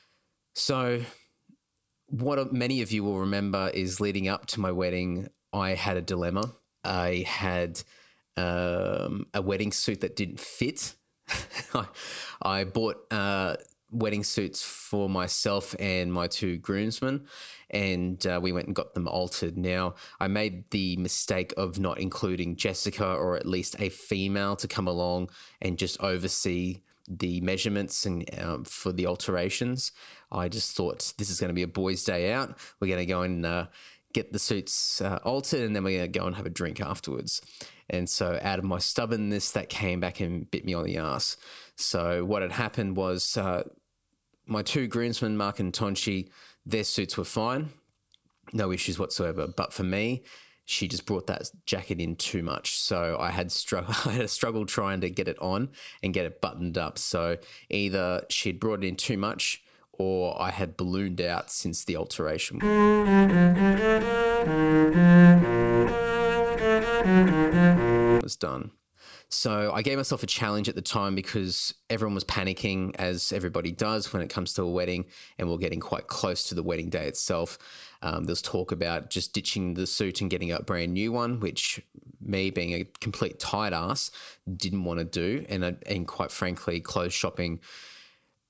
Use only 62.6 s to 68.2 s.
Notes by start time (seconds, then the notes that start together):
62.61 G#3
63.05 G3
63.31 F3
63.58 G3
63.78 A3
64.01 A#3
64.46 D#3
64.94 F3
65.41 A#2
65.88 A#3
66.59 A3
66.82 A#3
67.04 F#3
67.29 D#3
67.52 F3
67.76 A#2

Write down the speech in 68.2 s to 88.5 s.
was done. So I gave myself a challenge at the time because everyone was panicking, as everybody does when it comes to a wedding, and we're getting quite close to the wedding day itself. Um, there's talk about just ditching the suit and getting a brand new one, which me being a complete tight ass didn't want to do, and and quite frankly, clothes shopping